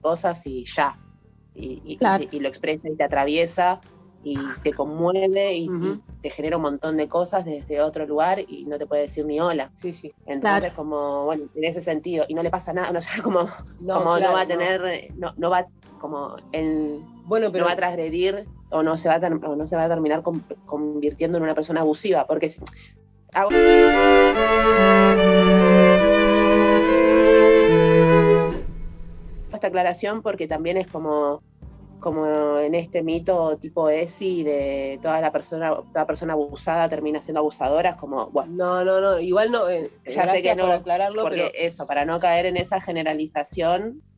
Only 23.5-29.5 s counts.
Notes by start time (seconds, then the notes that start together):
23.50 D4 F4 A4 F5
23.93 G4 B4
24.32 A3 A4 C#5 E5
24.76 G3
25.16 F#3 D5
25.59 C5
25.98 G#3 E4 B4
26.83 A3 C5
27.24 A4
27.68 E3 B4
28.10 G#4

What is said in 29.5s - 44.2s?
esta aclaración porque también es como como en este mito tipo ESI de toda la persona, toda persona abusada termina siendo abusadora, es como, bueno. No, no, no, igual no, eh, ya sé que no, aclararlo, porque eso, para no caer en esa generalización